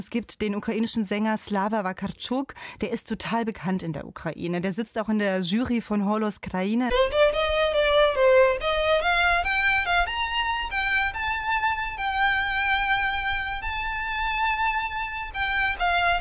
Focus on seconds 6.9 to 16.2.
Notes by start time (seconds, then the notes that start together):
6.90 C5
7.11 D5
7.32 D#5
7.73 D5
8.15 C5
8.61 D#5
9.01 F5
9.44 G5
9.85 F5
10.06 A#5
10.70 G5
11.13 A5
11.97 G5
13.61 A5
15.34 G5
15.79 F5